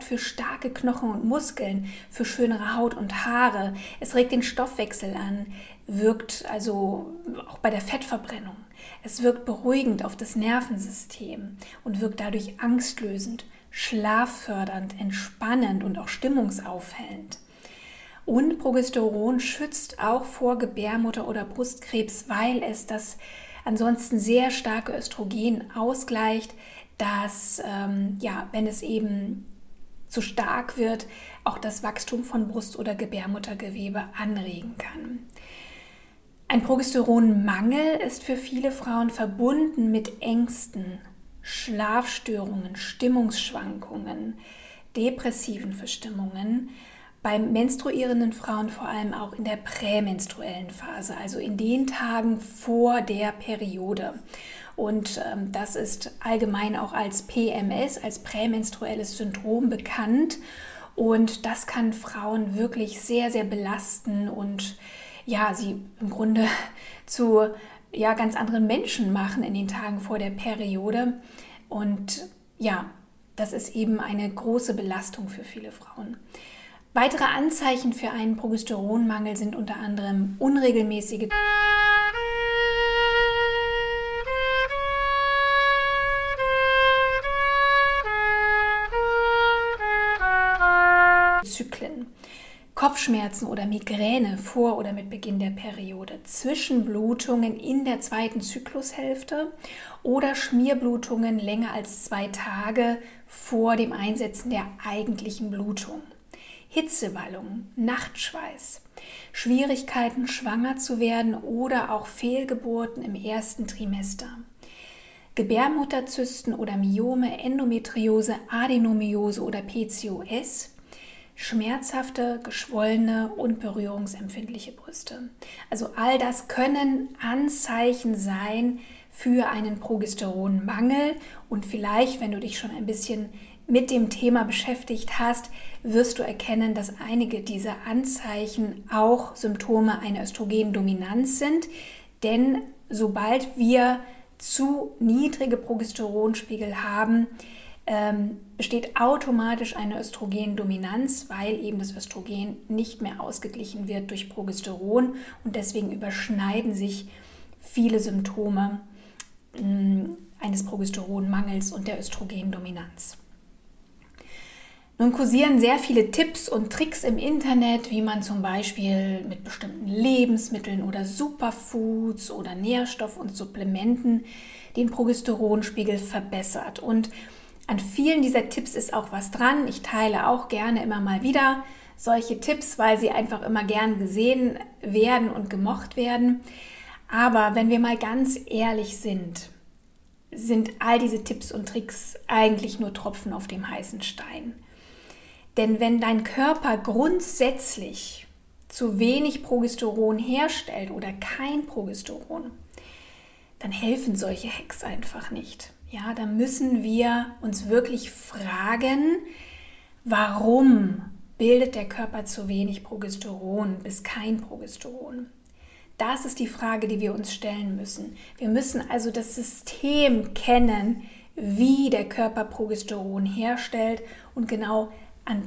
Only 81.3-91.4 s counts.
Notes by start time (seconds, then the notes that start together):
81.30 G#4
82.13 A#4
84.25 C5
84.69 C#5
86.37 C5
87.22 C#5
88.04 G#4
88.91 A#4
89.79 G#4
90.19 F#4
90.58 F4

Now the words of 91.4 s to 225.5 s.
Zyklen, Kopfschmerzen oder Migräne vor oder mit Beginn der Periode, Zwischenblutungen in der zweiten Zyklushälfte oder Schmierblutungen länger als zwei Tage vor dem Einsetzen der eigentlichen Blutung. Hitzewallungen, Nachtschweiß, Schwierigkeiten schwanger zu werden oder auch Fehlgeburten im ersten Trimester. Gebärmutterzysten oder Myome, Endometriose, Adenomiose oder PCOS, schmerzhafte, geschwollene und berührungsempfindliche Brüste. Also all das können Anzeichen sein für einen Progesteronmangel und vielleicht, wenn du dich schon ein bisschen mit dem Thema beschäftigt hast, wirst du erkennen, dass einige dieser Anzeichen auch Symptome einer Östrogendominanz sind, denn sobald wir zu niedrige Progesteronspiegel haben, ähm, besteht automatisch eine Östrogendominanz, weil eben das Östrogen nicht mehr ausgeglichen wird durch Progesteron und deswegen überschneiden sich viele Symptome äh, eines Progesteronmangels und der Östrogendominanz. Nun kursieren sehr viele Tipps und Tricks im Internet, wie man zum Beispiel mit bestimmten Lebensmitteln oder Superfoods oder Nährstoff- und Supplementen den Progesteronspiegel verbessert. Und an vielen dieser Tipps ist auch was dran. Ich teile auch gerne immer mal wieder solche Tipps, weil sie einfach immer gern gesehen werden und gemocht werden. Aber wenn wir mal ganz ehrlich sind, sind all diese Tipps und Tricks eigentlich nur Tropfen auf dem heißen Stein. Denn wenn dein Körper grundsätzlich zu wenig Progesteron herstellt oder kein Progesteron, dann helfen solche Hacks einfach nicht. Ja, da müssen wir uns wirklich fragen, warum bildet der Körper zu wenig Progesteron bis kein Progesteron? Das ist die Frage, die wir uns stellen müssen. Wir müssen also das System kennen, wie der Körper Progesteron herstellt und genau an